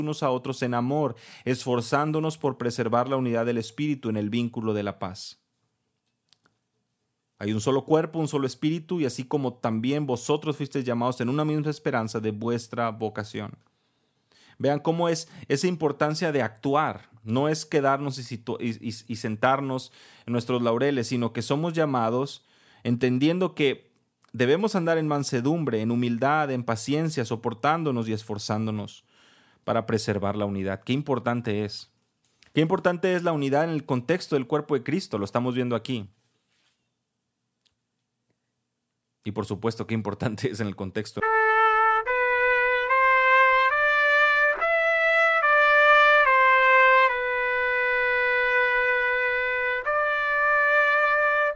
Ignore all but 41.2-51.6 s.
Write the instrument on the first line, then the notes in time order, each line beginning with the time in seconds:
trumpet
41.21 A4
42.06 B4
42.89 C5
43.70 D5
44.60 E5
45.41 D5
46.25 C5
47.08 B4
49.85 D5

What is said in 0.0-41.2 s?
unos a otros en amor, esforzándonos por preservar la unidad del Espíritu en el vínculo de la paz. Hay un solo cuerpo, un solo espíritu, y así como también vosotros fuisteis llamados en una misma esperanza de vuestra vocación. Vean cómo es esa importancia de actuar. No es quedarnos y, sentarnos en nuestros laureles, sino que somos llamados entendiendo que debemos andar en mansedumbre, en humildad, en paciencia, soportándonos y esforzándonos para preservar la unidad. Qué importante es. Qué importante es la unidad en el contexto del cuerpo de Cristo, lo estamos viendo aquí. Y por supuesto, qué importante es en el contexto